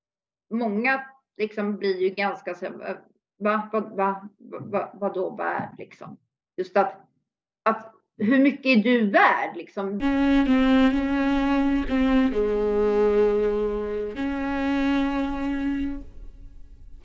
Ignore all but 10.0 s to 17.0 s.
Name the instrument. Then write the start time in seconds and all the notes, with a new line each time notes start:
viola
10.00 C#4
10.46 C4
10.91 C#4
11.88 C4
12.32 G#3
14.15 C#4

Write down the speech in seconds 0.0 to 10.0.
många liksom blir ju ganska så va, va, va, va, vadå värd liksom? Just att, att hur mycket är du värd liksom?